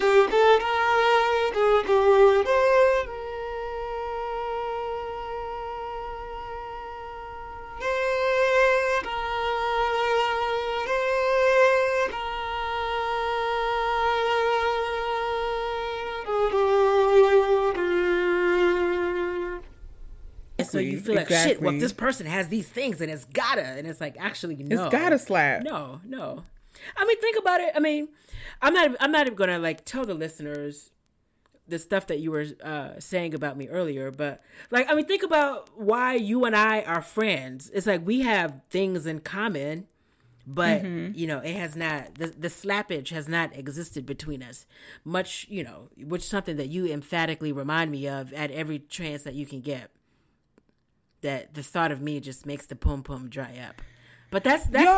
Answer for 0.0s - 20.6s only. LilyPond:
\new Staff \with { instrumentName = "violin" } { \time 4/4 \tempo 4 = 98 g'8 a'8 ais'4. gis'8 g'4 | c''4 ais'2.~ | ais'1~ | ais'8. c''2 ais'4~ ais'16~ |
ais'4.~ ais'16 c''2 ais'16~ | ais'1~ | ais'2~ ais'8 gis'8 g'4~ | g'4 f'2. | }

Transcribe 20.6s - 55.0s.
And so you feel like exactly. shit. Well, this person has these things, and it's gotta, and it's like actually no, it's gotta slap. No, no. I mean, think about it. I mean, I'm not. I'm not even gonna like tell the listeners the stuff that you were uh, saying about me earlier, but like, I mean, think about why you and I are friends. It's like we have things in common, but mm-hmm. you know, it has not the the slappage has not existed between us. Much, you know, which is something that you emphatically remind me of at every chance that you can get. That the thought of me just makes the pum pum dry up. But that's that's Yo.